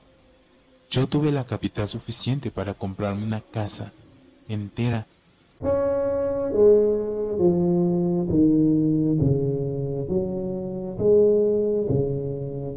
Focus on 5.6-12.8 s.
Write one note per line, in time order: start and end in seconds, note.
5.63 6.52 C#4
6.52 7.38 G#3
7.38 8.28 F3
8.29 9.19 D#3
9.20 10.08 C#3
10.08 10.97 F#3
10.98 11.87 G#3
11.88 12.76 C#3